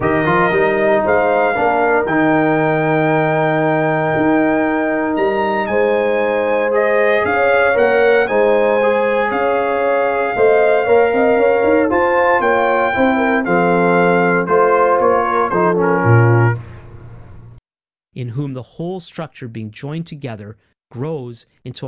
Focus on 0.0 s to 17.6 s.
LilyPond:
<<
  \new Staff \with { instrumentName = "trumpet" } { \time 4/4 \tempo 4 = 116 dis''2 f''2 | g''1~ | g''2 ais''4 gis''4~ | gis''4 dis''4 f''4 fis''4 |
gis''2 f''2~ | f''2. a''4 | g''2 f''2 | c''4 cis''4 c''8 ais'4. | }
  \new Staff \with { instrumentName = "horn" } { \time 4/4 ais'2 c''4 ais'4~ | ais'1~ | ais'2. c''4~ | c''2 cis''2 |
c''2 cis''2 | dis''4 cis''8 dis''8 cis''4 c''4 | cis''4 c''8 ais'8 a'2 | c''4. ais'8 a'4 f'4 | }
  \new Staff \with { instrumentName = "trombone" } { \time 4/4 g'8 f'8 dis'2 d'4 | dis'1~ | dis'1~ | dis'4 gis'2 ais'4 |
dis'4 gis'2. | c''4 ais'2 f'4~ | f'4 e'4 c'2 | f'2 dis'8 cis'4. | }
  \new Staff \with { instrumentName = "tuba" } { \time 4/4 dis8 f8 g4 gis4 ais4 | dis1 | dis'2 g4 gis4~ | gis2 cis'4 ais4 |
gis2 cis'2 | a4 ais8 c'8 cis'8 dis'8 f'4 | ais4 c'4 f2 | a4 ais4 f4 ais,4 | }
>>